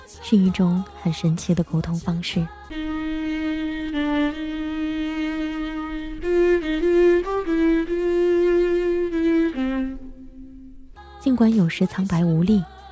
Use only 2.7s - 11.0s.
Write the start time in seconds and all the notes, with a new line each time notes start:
2.70 D#4
3.93 D4
4.33 D#4
6.22 F4
6.62 D#4
6.80 F4
7.24 G4
7.45 E4
7.87 F4
9.11 E4
9.54 C4